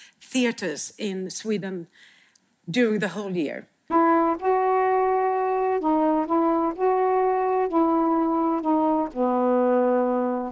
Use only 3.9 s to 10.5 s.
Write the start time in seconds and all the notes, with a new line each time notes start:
3.90 E4
4.39 F#4
5.80 D#4
6.25 E4
6.75 F#4
7.68 E4
8.61 D#4
9.12 B3